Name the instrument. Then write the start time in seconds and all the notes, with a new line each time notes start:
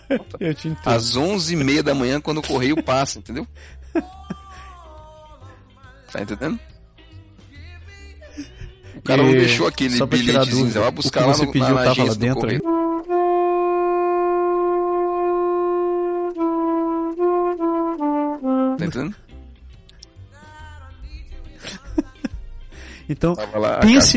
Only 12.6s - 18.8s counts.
saxophone
12.60 E4
13.04 F4
16.32 E4
17.14 F4
17.55 E4
17.96 D4
18.39 C4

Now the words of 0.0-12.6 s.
porta Eu te entendo. às onze e meia da manhã quando o correio passa, entendeu? Tá entendendo? O cara não E deixou aquele bilhetezinho, vai o buscar que lá no, pediu na, na agência do dentro correio,